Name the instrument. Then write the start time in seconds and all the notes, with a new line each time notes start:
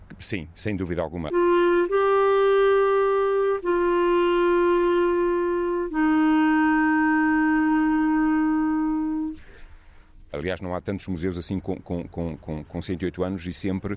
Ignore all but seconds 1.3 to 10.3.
clarinet
1.30 F4
1.88 G4
3.62 F4
5.90 D#4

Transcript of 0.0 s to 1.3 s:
Sim, sem dúvida alguma.